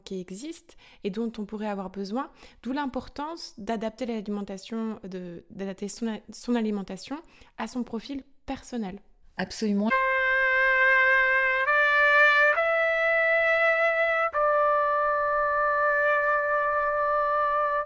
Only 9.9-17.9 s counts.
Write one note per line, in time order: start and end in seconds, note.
9.90 11.66 C5
11.66 12.54 D5
12.55 14.32 E5
14.33 17.85 D5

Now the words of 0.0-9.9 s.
qui existent et dont on pourrait avoir besoin, d'où l'importance d'adapter l'alimentation, d'adapter son, son alimentation à son profil personnel. Absolument,